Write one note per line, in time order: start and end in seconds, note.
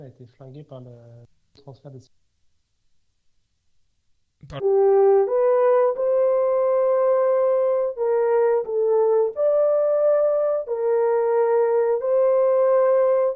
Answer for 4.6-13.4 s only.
4.60 5.27 G4
5.27 5.95 B4
5.96 7.96 C5
7.96 8.64 A#4
8.64 9.32 A4
9.35 10.67 D5
10.67 12.00 A#4
12.00 13.35 C5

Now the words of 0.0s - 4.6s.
a été flinguée par le transfert de Par